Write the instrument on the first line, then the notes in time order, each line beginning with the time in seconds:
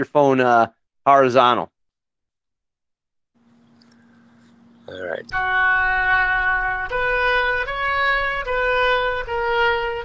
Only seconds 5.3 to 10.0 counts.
oboe
5.31 F#4
6.90 B4
7.66 C#5
8.45 B4
9.27 A#4